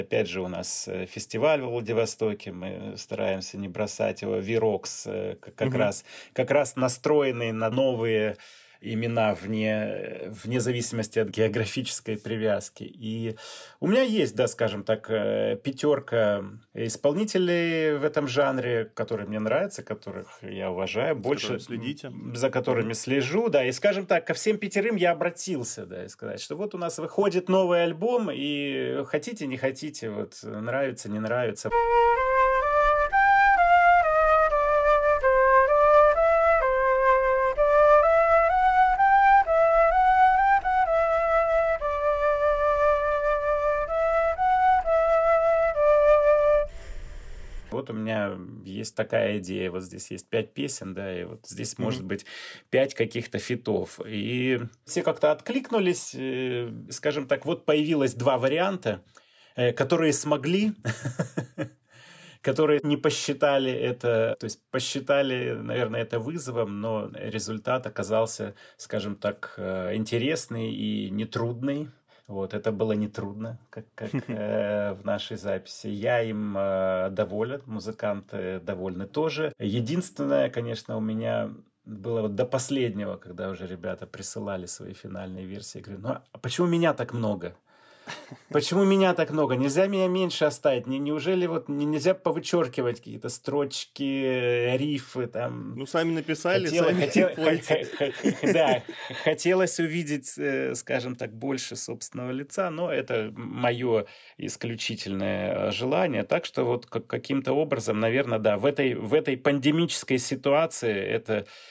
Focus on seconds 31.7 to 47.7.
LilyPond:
\new Staff \with { instrumentName = "flute" } { \time 4/4 \tempo 4 = 128 ais'4 c''4 d''4 g''4 | f''4 dis''4 d''4. c''8~ | c''8 d''4 e''4 c''4.~ | c''8 d''4 e''4 fis''4 g''8~ |
g''8 e''4 fis''4 g''8 fis''8 e''8~ | e''4. d''2~ d''8~ | d''2 e''4 fis''4 | e''2 d''2 | }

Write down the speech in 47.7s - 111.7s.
вот у меня есть такая идея, вот здесь есть пять песен, да, и вот здесь mm-hmm. может быть пять каких-то фитов, и все как-то откликнулись, э, скажем так, вот появилось два варианта, э, которые смогли которые не посчитали это, то есть посчитали, наверное, это вызовом, но результат оказался, скажем так, э, интересный и нетрудный. Вот, это было нетрудно, как, как э, в нашей записи. Я им э, доволен, музыканты довольны тоже. Единственное, конечно, у меня было вот до последнего, когда уже ребята присылали свои финальные версии. Я говорю, ну а почему меня так много? Почему меня так много? Нельзя меня меньше оставить? Не, неужели вот нельзя повычеркивать какие-то строчки, рифы там? Ну, сами написали, Хотела, сами хотел, Да, хотелось увидеть, э, скажем так, больше собственного лица, но это мое исключительное желание. Так что вот каким-то образом, наверное, да, в этой, в этой пандемической ситуации это